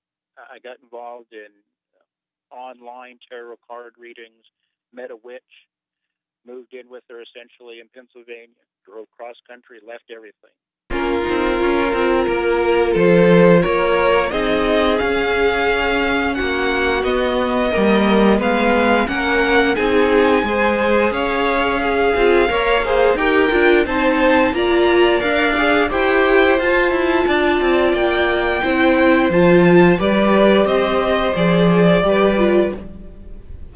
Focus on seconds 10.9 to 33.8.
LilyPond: <<
  \new Staff \with { instrumentName = "violin" } { \time 4/4 \tempo 4 = 88 ais'2. c''4 | cis''4 dis''4 f''2 | fis''4 dis''2 f''4 | fis''4 gis''2 f''4~ |
f''2 g''4 a''4 | ais''4 f''4 g''4 a''4~ | a''4 g''2 a''4 | d''4 dis''4 d''2 | }
  \new Staff \with { instrumentName = "violin" } { \time 4/4 f'2 ais'4 a'4 | ais'4 gis'2. | fis'2 ais'4 b'4 | ais'4 gis'4 c''4 cis''4 |
gis'4 cis''8 c''8 ais'4 c''4 | d''2 c''2 | d''2 c''2 | b'4 c''2 b'4 | }
  \new Staff \with { instrumentName = "viola" } { \time 4/4 cis'8 dis'8 f'2.~ | f'4 dis'4 cis'2~ | cis'4 b4 ais4 b4 | cis'4 dis'4 gis'2~ |
gis'8 f'8 ais'8 gis'8 g'8 f'8 dis'4 | f'4 ais'8 gis'8 g'4 f'4~ | f'2 e'4 f'4 | g'2 gis'4 g'8 f'8 | }
  \new Staff \with { instrumentName = "cello" } { \time 4/4 ais8 c'8 cis'8 c'8 ais4 f4 | ais4 c'4 cis'2 | ais4 b4 g4 gis4 | ais4 c'4 gis4 cis'4~ |
cis'8 c'8 ais4 dis'8 d'8 c'4 | ais4 d'4 e'4 f'8 e'8 | d'8 c'8 ais4 c'4 f4 | g4 c'4 f4 g4 | }
>>